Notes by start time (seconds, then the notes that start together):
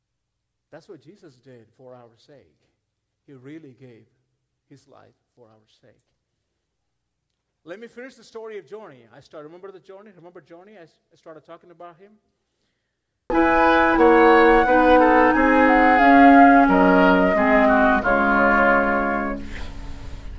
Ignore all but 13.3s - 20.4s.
13.30 E4 B4 G#5
13.97 A#3 C#5 F#5
14.64 B3 D#4 B4
14.99 A4
15.31 C4 G#4 G#5
15.66 F#5
15.98 C#4 F5
16.68 F#3 A#4 D#5
17.34 G#3 C4 G#4
17.67 F#4
18.02 C#3 G#3 F4 C#5